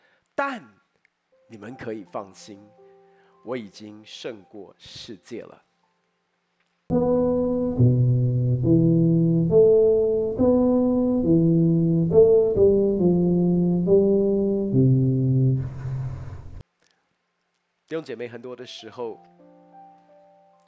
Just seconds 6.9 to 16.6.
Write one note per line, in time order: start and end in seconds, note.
6.90 7.77 B3
7.78 8.63 B2
8.63 9.49 E3
9.49 10.36 A3
10.38 11.23 B3
11.23 12.10 E3
12.11 12.55 A3
12.55 12.99 G3
12.99 13.86 F3
13.86 14.72 G3
14.72 15.59 C3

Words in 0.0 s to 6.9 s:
但你们可以放心，我已经胜过世界了。”